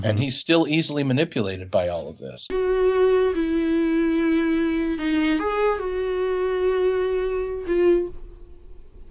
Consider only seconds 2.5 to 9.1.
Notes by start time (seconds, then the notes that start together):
2.50 F#4
3.35 E4
4.98 D#4
5.39 G#4
5.79 F#4
7.66 F4